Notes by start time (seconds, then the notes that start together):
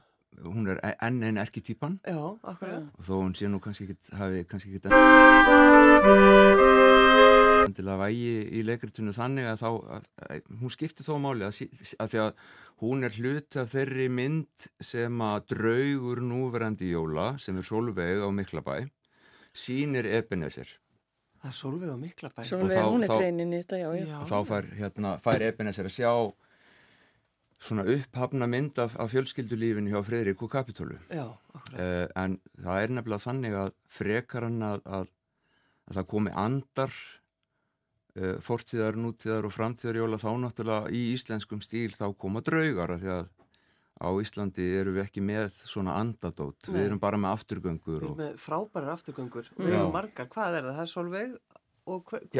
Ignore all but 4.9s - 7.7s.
4.90 C4 D#4 G4 C5
5.43 B3 D4 D5
5.71 A4
6.01 G3 G4 B4
6.55 C4 C5 D#5
7.12 G#4